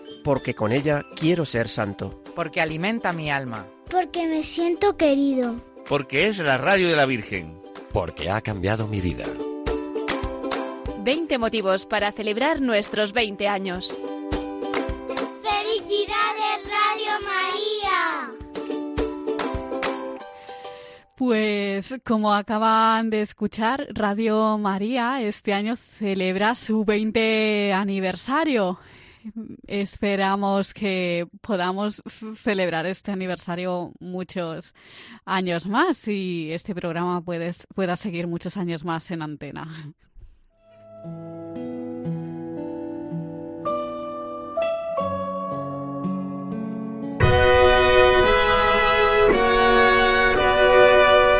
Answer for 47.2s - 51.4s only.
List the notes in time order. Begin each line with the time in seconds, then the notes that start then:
47.20 B3 F#4 B4 D#5
48.23 G#3 G#4 E5
49.31 A#3 F#4 C#5 F#5
50.36 B3 B4 D5